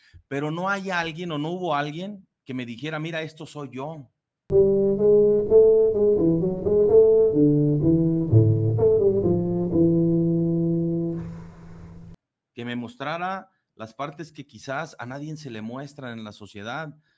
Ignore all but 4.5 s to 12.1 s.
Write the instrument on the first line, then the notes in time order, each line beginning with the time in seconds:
tuba
4.50 G3
4.97 G#3
5.48 A3
5.93 G#3
6.18 E3
6.40 F#3
6.64 G#3
6.88 A3
7.33 D3
7.82 E3
8.30 A2
8.78 A3
8.99 G3
9.23 F3
9.72 E3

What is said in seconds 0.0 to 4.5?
Pero no hay alguien o no hubo alguien que me dijera, mira, esto soy yo,